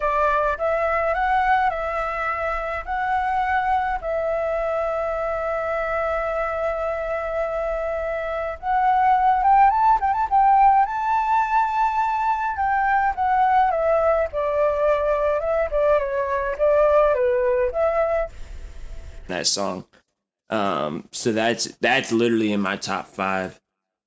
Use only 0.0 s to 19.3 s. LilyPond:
\new Staff \with { instrumentName = "flute" } { \time 4/4 \tempo 4 = 105 d''4 e''4 fis''4 e''4~ | e''4 fis''2 e''4~ | e''1~ | e''2. fis''4~ |
fis''8 g''8 a''8 g''16 a''16 g''4 a''4~ | a''2 g''4 fis''4 | e''4 d''2 e''8 d''8 | cis''4 d''4 b'4 e''4 | }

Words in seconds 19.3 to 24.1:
that song. Um, so that's that's literally in my top five.